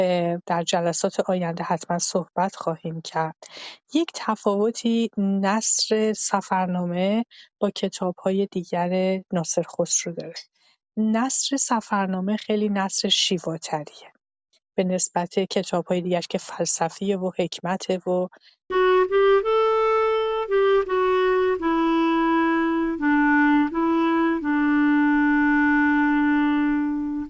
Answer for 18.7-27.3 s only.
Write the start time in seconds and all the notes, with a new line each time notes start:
18.70 F#4
19.09 G4
19.42 A4
20.48 G4
20.86 F#4
21.59 E4
22.98 D4
23.70 E4
24.40 D4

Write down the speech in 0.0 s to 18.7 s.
در جلسات آینده حتما صحبت خواهیم کرد. یک تفاوتی نصر سفرنامه با کتابهای دیگر ناصر خسرو داره. نصر سفرنامه خیلی نصر شیواتریه. به نسبت کتاب‌های دیگرش که فلسفیه و حکمته و